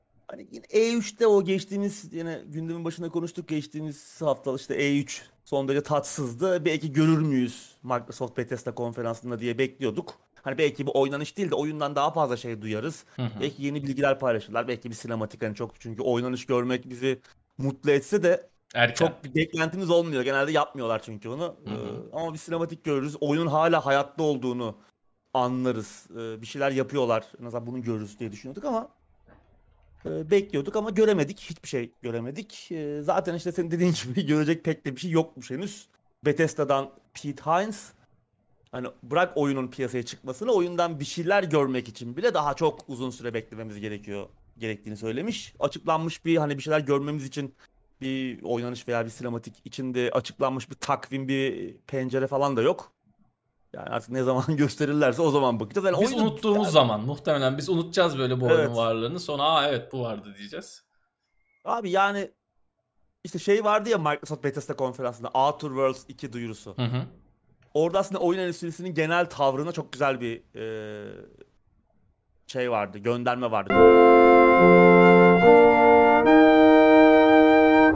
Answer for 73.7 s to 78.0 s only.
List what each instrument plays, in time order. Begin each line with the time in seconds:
73.70 tuba A3, trombone C4, horn F4, trumpet F5
74.57 tuba F3, horn A4
75.41 tuba A#3, trombone D4, horn A#4
76.24 tuba D#4, trombone D#4, trumpet G5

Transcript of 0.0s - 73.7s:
Hani yine E3'te o geçtiğimiz yine gündemin başında konuştuk geçtiğimiz hafta işte E3 son derece tatsızdı. Belki görür müyüz Microsoft Bethesda konferansında diye bekliyorduk. Hani belki bu oynanış değil de oyundan daha fazla şey duyarız. Hı hı. Belki yeni bilgiler paylaşırlar. Belki bir sinematik hani çok çünkü oynanış görmek bizi mutlu etse de Erken. çok bir beklentimiz olmuyor. Genelde yapmıyorlar çünkü onu. Hı hı. Ee, ama bir sinematik görürüz. Oyunun hala hayatta olduğunu anlarız. Ee, bir şeyler yapıyorlar. En azından bunu görürüz diye düşünüyorduk ama e, bekliyorduk ama göremedik. Hiçbir şey göremedik. Ee, zaten işte senin dediğin gibi görecek pek de bir şey yokmuş henüz. Bethesda'dan Pete Hines hani bırak oyunun piyasaya çıkmasını oyundan bir şeyler görmek için bile daha çok uzun süre beklememiz gerekiyor gerektiğini söylemiş. Açıklanmış bir hani bir şeyler görmemiz için bir oynanış veya bir sinematik içinde açıklanmış bir takvim, bir pencere falan da yok. Yani artık ne zaman gösterirlerse o zaman bakacağız. Yani Biz oyunun- unuttuğumuz zaman muhtemelen biz unutacağız böyle bu Evet. oyunun varlığını. Sonra aa evet bu vardı diyeceğiz. Abi yani işte şey vardı ya Microsoft Bethesda konferansında Outer Worlds 2 duyurusu. Hı hı. Orada aslında oyun endüstrisinin genel tavrına çok güzel bir e, şey vardı, gönderme vardı.